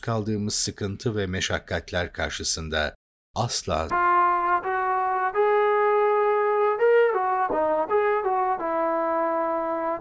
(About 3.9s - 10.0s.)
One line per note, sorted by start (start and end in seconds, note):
3.90 4.62 F4
4.63 5.34 F#4
5.34 6.78 G#4
6.78 7.13 A#4
7.13 7.49 F#4
7.51 7.88 D#4
7.89 8.24 G#4
8.24 8.59 F#4
8.59 10.01 E4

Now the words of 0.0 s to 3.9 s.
kaldığımız sıkıntı ve meşakkatler karşısında asla